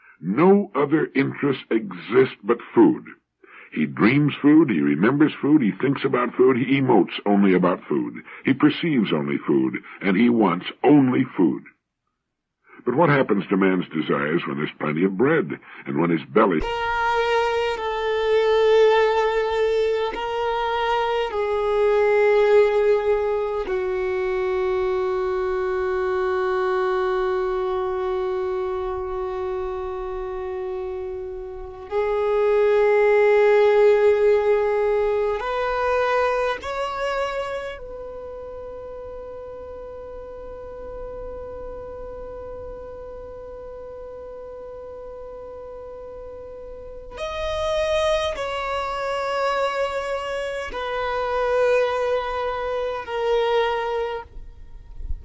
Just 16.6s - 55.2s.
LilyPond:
\new Staff \with { instrumentName = "violin" } { \time 4/4 \tempo 4 = 51 ais'4 a'2 ais'4 | gis'2 fis'2~ | fis'1~ | fis'4 gis'2. |
b'4 cis''4 b'2~ | b'1~ | b'2 dis''4 cis''4~ | cis''4 b'2 ais'4 | }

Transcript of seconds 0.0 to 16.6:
no other interests exist but food. He dreams food, he remembers food, he thinks about food, he emotes only about food, he perceives only food, and he wants only food. But what happens to man's desires when there's plenty of bread, and when his belly